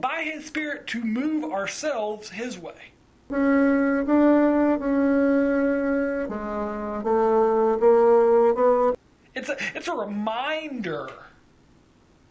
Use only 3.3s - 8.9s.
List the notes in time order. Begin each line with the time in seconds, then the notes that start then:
3.30 C#4
4.05 D4
4.79 C#4
6.28 G#3
7.03 A3
7.80 A#3
8.54 B3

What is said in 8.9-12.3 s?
It's a, it's a reminder